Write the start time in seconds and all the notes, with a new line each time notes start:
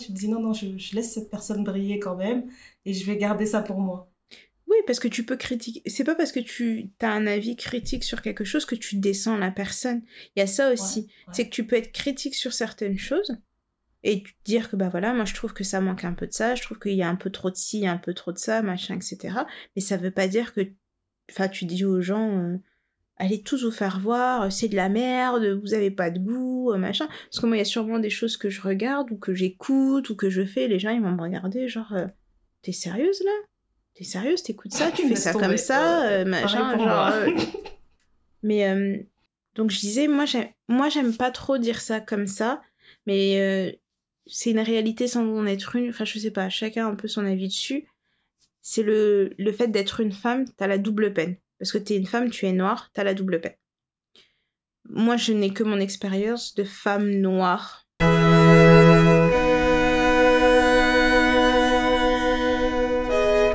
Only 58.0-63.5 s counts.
58.00 E3 G#4 B4 E5
59.31 B3 D#4 F#5
63.09 G#4 D#5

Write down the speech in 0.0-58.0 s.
Tu te dis non, non, je, je laisse cette personne briller quand même et je vais garder ça pour moi. Oui, parce que tu peux critiquer. C'est pas parce que tu as un avis critique sur quelque chose que tu descends la personne. Il y a ça aussi. ouais. C'est que tu peux être critique sur certaines choses et te dire que bah voilà, moi je trouve que ça manque un peu de ça, je trouve qu'il y a un peu trop de ci, un peu trop de ça, machin, etc. Mais ça veut pas dire que. Enfin, tu dis aux gens. euh, Allez tous vous faire voir, euh, c'est de la merde, vous avez pas de goût, euh, machin. Parce que moi, il y a sûrement des choses que je regarde ou que j'écoute ou que je fais. Les gens, ils vont me regarder, genre, euh, t'es sérieuse là? T'es sérieuse T'écoutes ça Tu fais ça comme ça euh, Machin, genre. euh, mais donc je disais, moi j'aime, moi j'aime pas trop dire ça comme ça, mais c'est une réalité sans en être une. Enfin, je sais pas, chacun a un peu son avis dessus. C'est le, le fait d'être une femme, t'as la double peine. Parce que t'es une femme, tu es noire, t'as la double peine. Moi, je n'ai que mon expérience de femme noire.